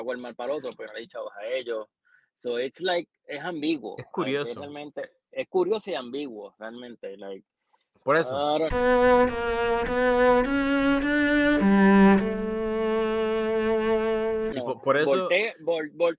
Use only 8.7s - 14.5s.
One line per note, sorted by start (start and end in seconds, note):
8.71 9.28 B3
9.28 9.86 A#3
9.87 10.44 B3
10.44 11.01 C#4
11.01 11.60 D4
11.60 12.18 G3
12.19 14.52 A3